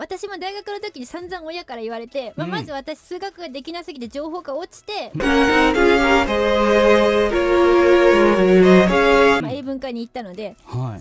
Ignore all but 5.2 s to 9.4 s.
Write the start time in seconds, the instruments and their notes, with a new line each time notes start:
5.20 cello A#3, viola C#4, violin A#4 F#5
5.48 cello C4, viola D#4
5.74 cello C#4, viola F4, violin G#4 F5
5.98 viola G4, violin A#4
6.25 cello G#3, viola G#4, violin C5 D#5
7.29 cello A#3, viola F4, violin A#4 C#5
8.11 cello G#3
8.34 cello F#3, viola F#4
8.61 violin C5 D#5
8.87 cello C#4, viola G#4, violin C#5 F5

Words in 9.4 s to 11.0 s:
まあ、英文科に行ったので、はい。